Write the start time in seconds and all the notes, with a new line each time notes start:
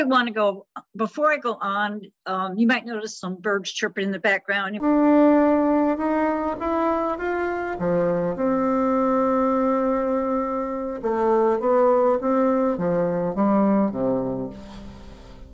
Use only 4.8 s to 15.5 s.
4.80 D4
5.97 D#4
6.59 E4
7.18 F4
7.78 F3
8.35 C4
11.02 A3
11.59 B3
12.21 C4
12.78 F3
13.35 G3
13.91 C3